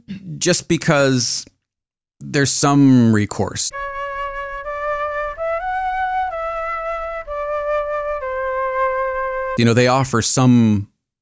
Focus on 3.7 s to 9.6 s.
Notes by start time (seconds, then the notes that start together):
3.72 C#5
4.64 D5
5.36 E5
5.59 F#5
6.30 E5
7.26 D5
8.21 C5